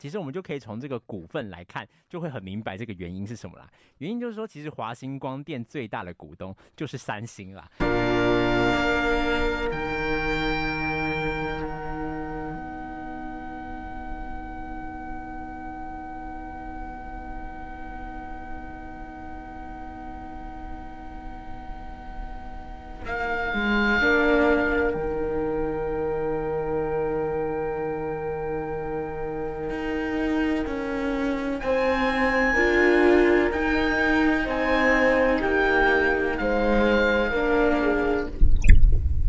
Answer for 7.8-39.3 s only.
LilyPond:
<<
  \new Staff \with { instrumentName = "oboe" } { \time 4/4 \tempo 4 = 63 f''2 g''2 | fis''1~ | fis''1~ | fis''1 |
f''2 g''2~ | g''1~ | g''4 gis''2 g''4 | gis''4 g''4 f''2 | }
  \new Staff \with { instrumentName = "horn" } { \time 4/4 ais'1~ | ais'4 b'2.~ | b'1~ | b'1~ |
b'4 ais'2.~ | ais'1~ | ais'4 c''4 ais'2 | c''4 g'4 c''4 ais'8 gis'8 | }
  \new Staff \with { instrumentName = "viola" } { \time 4/4 d'2 dis'2~ | dis'1~ | dis'1~ | dis'1~ |
dis'4 d'4 dis'2~ | dis'1~ | dis'2 f'4 dis'4~ | dis'2. d'4 | }
  \new Staff \with { instrumentName = "cello" } { \time 4/4 ais,4 ais4 dis2~ | dis4 b2.~ | b1~ | b1 |
ais8 gis8 ais4 dis2~ | dis2. dis'4 | cis'4 c'4 d'4 dis'4 | c'4 ais4 gis4 ais4 | }
>>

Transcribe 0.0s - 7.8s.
其实我们就可以从这个股份来看，就会很明白这个原因是什么啦。原因就是说，其实华星光电最大的股东就是三星啦。